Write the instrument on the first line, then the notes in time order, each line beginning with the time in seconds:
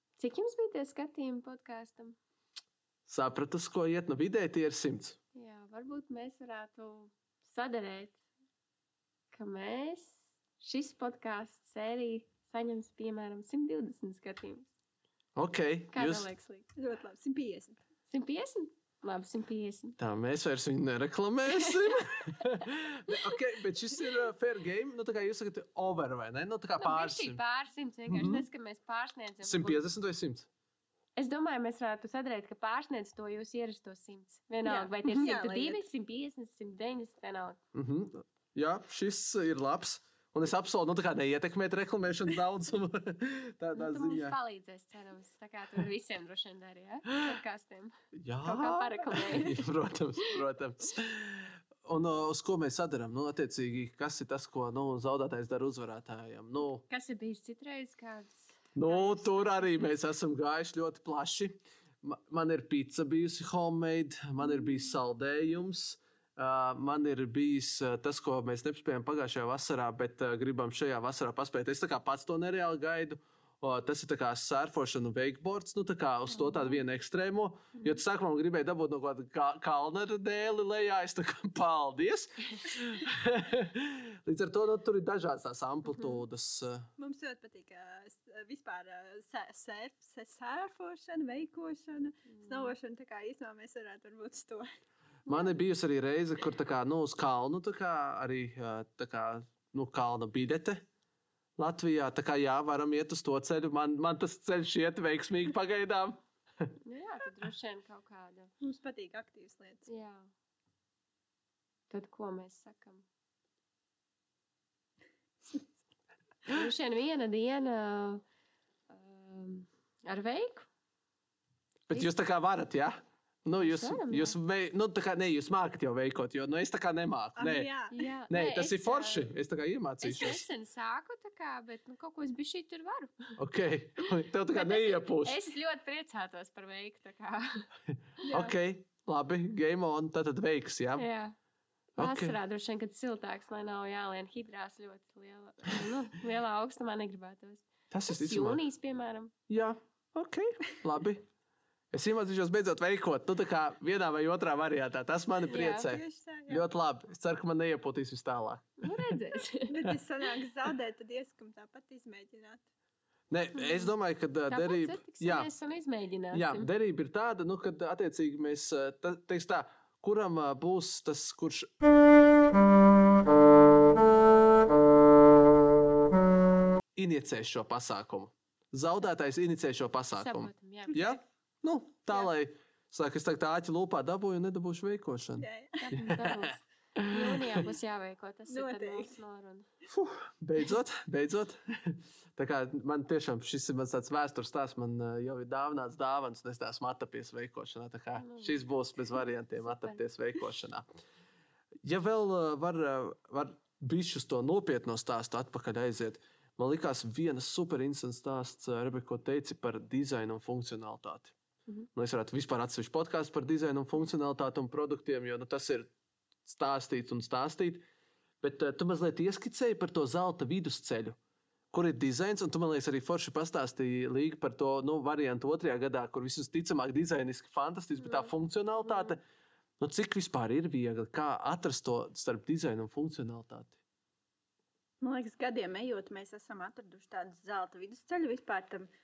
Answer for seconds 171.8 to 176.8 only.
bassoon
171.81 D4
172.52 G3
173.24 D3
173.95 A3
174.67 D3
176.11 F#3